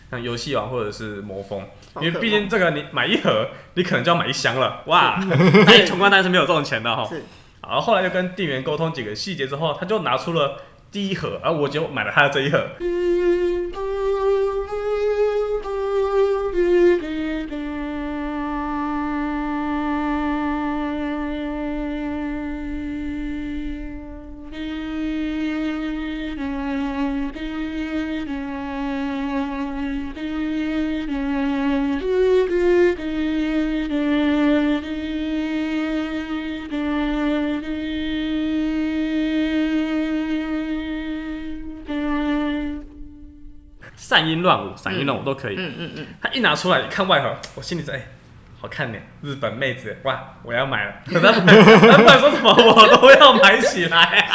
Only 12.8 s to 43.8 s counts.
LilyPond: \new Staff \with { instrumentName = "viola" } { \time 4/4 \tempo 4 = 64 f'4 g'4 gis'4 g'4 | f'8 dis'8 d'2.~ | d'1~ | d'8 dis'2 cis'4 dis'8~ |
dis'8 cis'2 dis'4 cis'8~ | cis'8 fis'8 f'8 dis'4 d'4 dis'8~ | dis'4. d'4 dis'4.~ | dis'2. d'4 | }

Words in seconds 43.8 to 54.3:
散音乱舞，散音乱舞都可以。嗯嗯嗯。他一拿出来，一看外盒，我心里在，哎，好看呢，日本妹子，哇，我要买了。他不管说什么，我都要买起来。